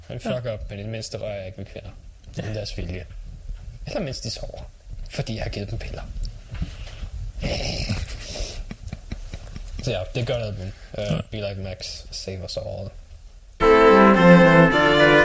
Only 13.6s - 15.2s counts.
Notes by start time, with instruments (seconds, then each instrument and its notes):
13.60 cello A3 C4, trumpet E4, violin A4
13.89 cello G3
14.14 cello F3, trumpet A4, violin C5
14.42 cello E3
14.71 cello D3 F4, violin D5
14.99 trumpet B4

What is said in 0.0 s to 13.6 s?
Han fuck op, men i det mindste rører jeg ikke ved kvinder. Ja. Det er deres vilje. Eller mens de sover. Fordi jeg har givet dem piller. Så ja, det gør album. Uh, Be Like Max, Save Us All.